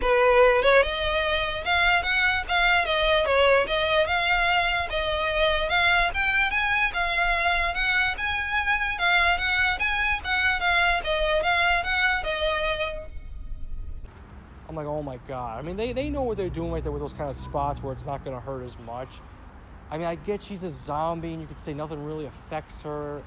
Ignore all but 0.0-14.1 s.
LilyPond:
\new Staff \with { instrumentName = "violin" } { \time 4/4 \tempo 4 = 147 b'4. cis''8 dis''2 | f''4 fis''4 f''4 dis''4 | cis''4 dis''4 f''2 | dis''2 f''4 g''4 |
gis''4 f''2 fis''4 | gis''2 f''4 fis''4 | gis''4 fis''4 f''4 dis''4 | f''4 fis''4 dis''2 | }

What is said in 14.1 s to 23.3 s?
I'm like, oh my god. I mean, they, they know what they're doing right there with those kind of spots where it's not gonna hurt as much. I mean, I get she's a zombie, and you could say nothing really affects her.